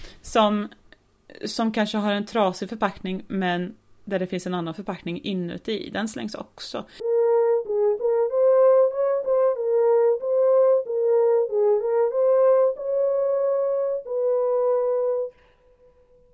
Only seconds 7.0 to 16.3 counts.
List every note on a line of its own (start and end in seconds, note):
7.00 7.64 A#4
7.65 7.97 G#4
7.99 8.30 A#4
8.30 8.91 C5
8.91 9.23 C#5
9.25 9.55 C5
9.55 10.19 A#4
10.20 10.84 C5
10.86 11.49 A#4
11.49 11.80 G#4
11.80 12.11 A#4
12.11 12.74 C5
12.76 14.04 C#5
14.05 15.33 B4